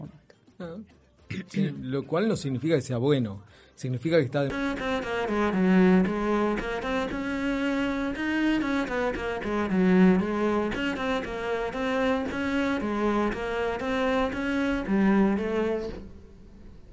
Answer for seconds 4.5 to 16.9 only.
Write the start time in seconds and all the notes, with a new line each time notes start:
4.50 C#4
4.79 C4
5.02 A#3
5.28 G#3
5.53 F#3
6.06 G#3
6.59 A#3
6.82 C4
7.11 C#4
8.15 D#4
8.61 C#4
8.88 B3
9.15 A#3
9.43 G#3
9.70 F#3
10.19 G#3
10.74 C#4
10.97 C4
11.25 A#3
11.73 C4
12.31 C#4
12.80 G#3
13.33 A#3
13.79 C4
14.32 C#4
14.87 G3
15.37 A3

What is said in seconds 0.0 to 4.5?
momento. Ah. Sí, lo cual no significa que sea bueno, significa que está de